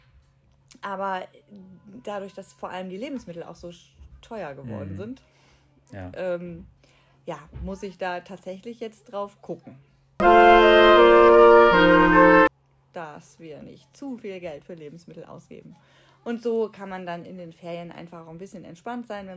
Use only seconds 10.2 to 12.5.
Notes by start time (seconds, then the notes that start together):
10.20 A3 F4 C5 F5
10.60 D#5
10.94 A#3 D5
11.32 A#4
11.70 F3 D#4 C5
12.11 A4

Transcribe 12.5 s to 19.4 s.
dass wir nicht zu viel Geld für Lebensmittel ausgeben. Und so kann man dann in den Ferien einfach auch ein bisschen entspannt sein, wenn